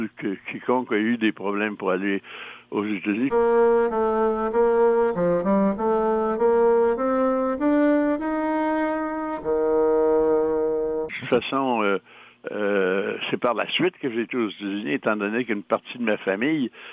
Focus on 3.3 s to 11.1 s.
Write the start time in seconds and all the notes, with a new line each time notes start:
3.30 A#3
3.90 A3
4.52 A#3
5.15 F3
5.43 G3
5.77 A3
6.38 A#3
6.96 C4
7.59 D4
8.19 D#4
9.43 D#3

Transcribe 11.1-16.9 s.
De toute façon, euh, euh, c'est par la suite que j'ai été aux États-Unis, étant donné qu'une partie de ma famille